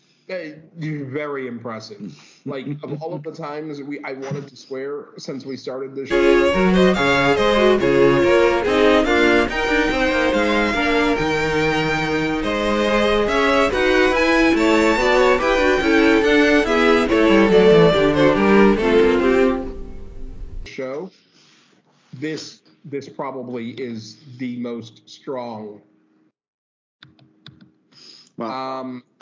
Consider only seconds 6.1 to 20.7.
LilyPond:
<<
  \new Staff \with { instrumentName = "violin" } { \time 4/4 \tempo 4 = 142 cis''4. dis''8 f''4 dis''4 | cis''2 dis''4 f''4 | g''2 f''2 | g''2. dis''4~ |
dis''4 e''4 fis''4 gis''4 | a''2 g''2 | fis''4 e''4 cis''4 d''4~ | d''8 c''8 ais'4 a'4 g'4 | }
  \new Staff \with { instrumentName = "violin" } { \time 4/4 gis'4 ais'8 c''8 cis''4 c''4 | gis'4 ais'4 gis'4 f'4 | ais'4 c''2 ais'4~ | ais'2. c''4~ |
c''4 cis''4 b'2 | cis''4 d''8 cis''8 b'4 a'4~ | a'4 gis'4 a'2 | g'8 fis'8 g'4 f'2 | }
  \new Staff \with { instrumentName = "viola" } { \time 4/4 f'4 fis'4 gis'4. fis'8 | f'2 dis'4 ais4 | dis'2. d'4 | dis'1 |
gis'2 fis'4 e'4~ | e'4 fis'4 g'8 fis'8 e'4 | d'4 b4 e'4 a4 | d'2 c'2 | }
  \new Staff \with { instrumentName = "cello" } { \time 4/4 cis'4 fis4 cis4 gis4 | cis4 ais4 c'4 d'4 | dis'8 d'8 c'8 ais8 gis4 ais4 | dis2. gis4~ |
gis4 cis'4 dis'4 e'4 | a4 b4 e'8 d'8 cis'4 | d'4 e'4 a8 g8 fis8 e8 | d4 g4 a8 ais8 c'4 | }
>>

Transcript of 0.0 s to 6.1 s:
uh, very impressive. Like of all of the times we I wanted to swear since we started this